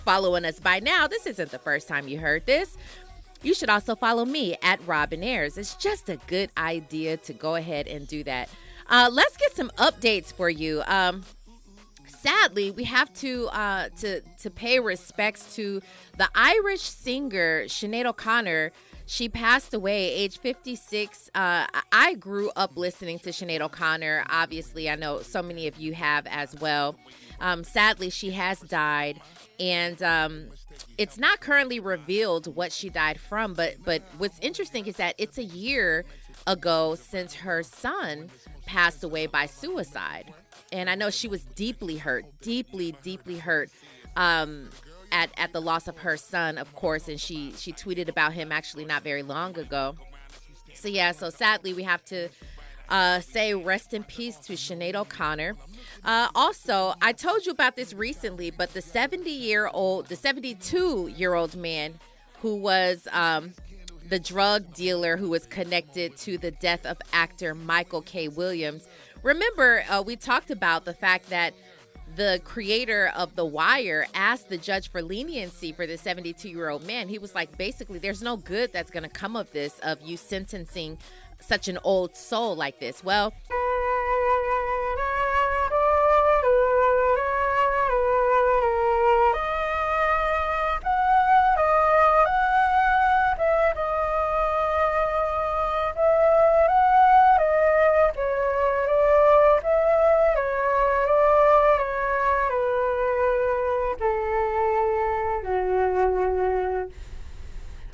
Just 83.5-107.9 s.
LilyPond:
\new Staff \with { instrumentName = "flute" } { \time 4/4 \tempo 4 = 82 b'2 cis''4 d''4 | b'4 cis''4 b'4 ais'4 | dis''2 fis''4 dis''4 | fis''4. e''8 dis''2~ |
dis''4 e''4 fis''4 dis''4 | cis''4 d''4 e''4 cis''4 | d''4 cis''4 b'2 | a'2 fis'2 | }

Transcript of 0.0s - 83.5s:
following us by now. This isn't the first time you heard this. You should also follow me at Robin Ayers. It's just a good idea to go ahead and do that. Uh, let's get some updates for you. Um, sadly, we have to uh, to to pay respects to the Irish singer Sinead O'Connor. She passed away age 56. Uh, I grew up listening to Sinead O'Connor. Obviously, I know so many of you have as well. Um, sadly, she has died, and um, it's not currently revealed what she died from. But but what's interesting is that it's a year ago since her son passed away by suicide and I know she was deeply hurt, deeply, deeply hurt. Um, at, at the loss of her son, of course, and she she tweeted about him actually not very long ago. So yeah, so sadly we have to uh, say rest in peace to Sinead O'Connor. Uh, also, I told you about this recently, but the 70 year old, the 72 year old man who was um, the drug dealer who was connected to the death of actor Michael K. Williams Remember, uh, we talked about the fact that the creator of The Wire asked the judge for leniency for the 72 year old man. He was like, basically, there's no good that's going to come of this, of you sentencing such an old soul like this. Well,